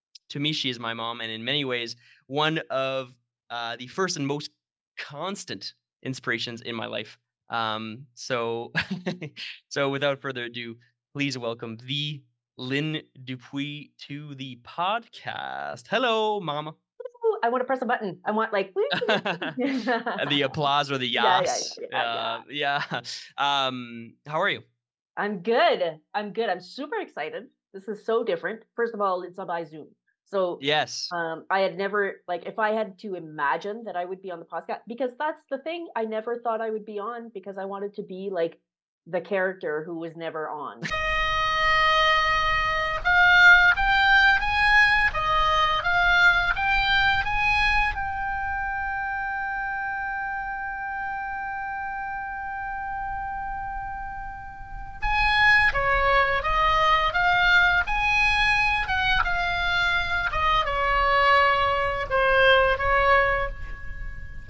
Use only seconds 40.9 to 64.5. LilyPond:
\new Staff \with { instrumentName = "oboe" } { \time 4/4 \tempo 4 = 85 dis''2. f''4 | g''4 gis''4 dis''4 f''4 | g''4 gis''4 g''2~ | g''1~ |
g''1 | gis''4 cis''4 dis''4 f''4 | gis''4. fis''8 f''4. dis''8 | cis''2 c''4 cis''4 | }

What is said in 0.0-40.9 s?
To me, she is my mom, and in many ways, one of uh, the first and most constant inspirations in my life. Um, so, so without further ado, please welcome the Lynne Dupuis to the podcast. Hello, Mama. I want to press a button. I want like the applause or the yas. Yeah, yeah, yeah, uh, yeah. Um, how are you? I'm good. I'm good. I'm super excited. This is so different. First of all, it's by Zoom. So yes, um, I had never like if I had to imagine that I would be on the podcast because that's the thing I never thought I would be on because I wanted to be like the character who was never on.